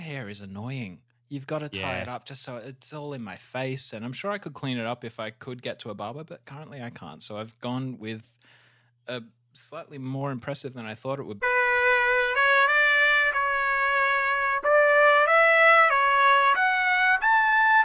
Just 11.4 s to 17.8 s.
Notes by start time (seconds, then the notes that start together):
11.42 B4
12.35 C#5
12.67 D5
13.33 C#5
14.63 D5
15.26 E5
15.90 C#5
16.55 F#5
17.20 A5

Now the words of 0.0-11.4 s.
hair is annoying. You've got to tie Yeah. it up just so it's all in my face, and I'm sure I could clean it up if I could get to a barber, but currently I can't. So I've gone with a slightly more impressive than I thought it would